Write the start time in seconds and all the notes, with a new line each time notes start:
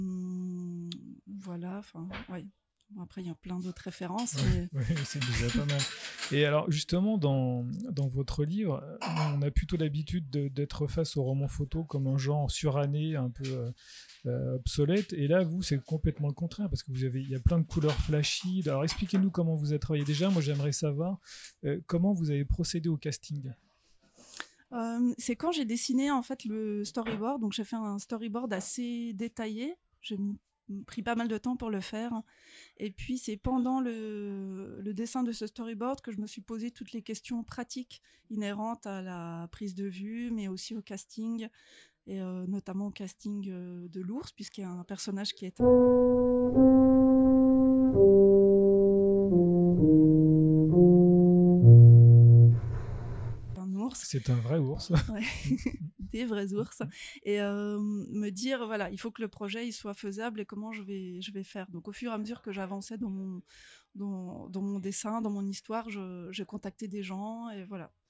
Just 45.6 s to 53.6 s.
45.60 B3
46.55 C4
47.94 G3
49.30 F3
49.78 D#3
50.71 F3
51.61 A#2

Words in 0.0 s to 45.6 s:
Voilà, enfin, ouais après, il y a plein d'autres références. Oui, c'est déjà pas mal. Et alors, justement, dans, dans votre livre, on a plutôt l'habitude d'être face au roman photo comme un genre suranné, un peu euh, euh, obsolète. Et là, vous, c'est complètement le contraire, parce que vous avez, il y a plein de couleurs flashy. Alors, expliquez-nous comment vous avez travaillé. Déjà, moi, j'aimerais savoir euh, comment vous avez procédé au casting? c'est quand j'ai dessiné en fait le storyboard. Donc j'ai fait un storyboard assez détaillé. J'ai mis pris pas mal de temps pour le faire. Et puis c'est pendant le, le, dessin de ce storyboard que je me suis posé toutes les questions pratiques inhérentes à la prise de vue, mais aussi au casting, et euh, notamment au casting euh, de l'ours, puisqu'il y a un personnage qui est